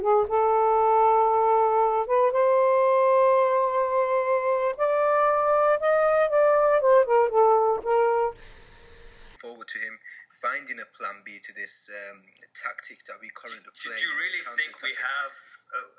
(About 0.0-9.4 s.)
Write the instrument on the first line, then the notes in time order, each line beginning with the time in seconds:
saxophone
0.00 G#4
0.27 A4
2.06 B4
2.31 C5
4.76 D5
5.79 D#5
6.29 D5
6.80 C5
7.04 A#4
7.28 A4
7.83 A#4